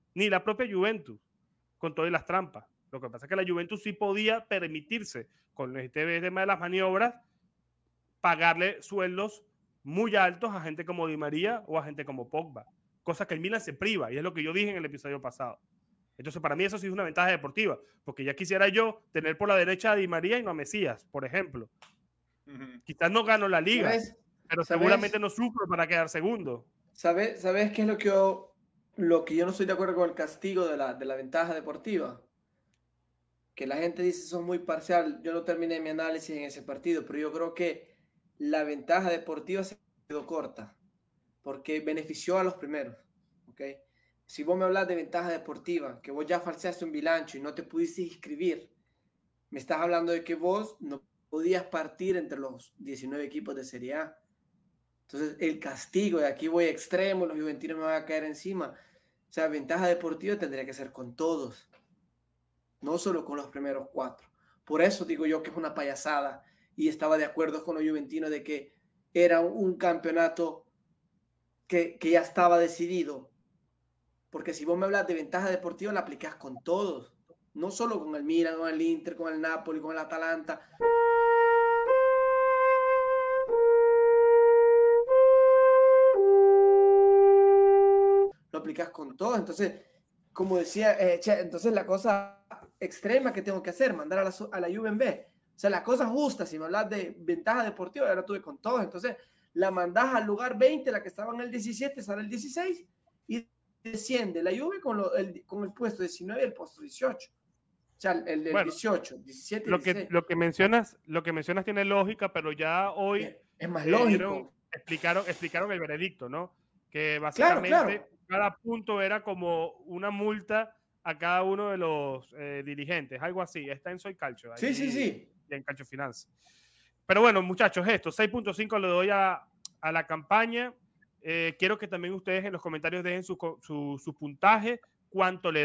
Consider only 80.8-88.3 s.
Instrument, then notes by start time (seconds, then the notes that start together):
horn
80.80 A#4
81.87 C5
83.48 A#4
85.07 C5
86.14 G4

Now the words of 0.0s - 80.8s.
ni la propia Juventus, con todas las trampas. Lo que pasa es que la Juventus sí podía permitirse, con este tema de las maniobras, pagarle sueldos muy altos a gente como Di María o a gente como Pogba cosa que el Milan se priva, y es lo que yo dije en el episodio pasado. Entonces, para mí eso sí es una ventaja deportiva, porque ya quisiera yo tener por la derecha a Di María y no a Mesías, por ejemplo. Quizás no gano la liga, pero seguramente no sufro para quedar segundo. ¿Sabes, ¿Sabes qué es lo que, yo, lo que yo no estoy de acuerdo con el castigo de la, de la ventaja deportiva? Que la gente dice son muy parcial. Yo no terminé mi análisis en ese partido, pero yo creo que la ventaja deportiva se quedó corta porque benefició a los primeros. ¿ok? Si vos me hablas de ventaja deportiva, que vos ya falseaste un bilancho y no te pudiste inscribir, me estás hablando de que vos no podías partir entre los 19 equipos de Serie A. Entonces, el castigo, de aquí voy extremo, los juventinos me van a caer encima. O sea, ventaja deportiva tendría que ser con todos, no solo con los primeros cuatro. Por eso digo yo que es una payasada y estaba de acuerdo con los juventinos de que era un campeonato que, que ya estaba decidido. Porque si vos me hablas de ventaja deportiva, la aplicas con todos, no solo con el Milan, con el Inter, con el Napoli, con el Atalanta,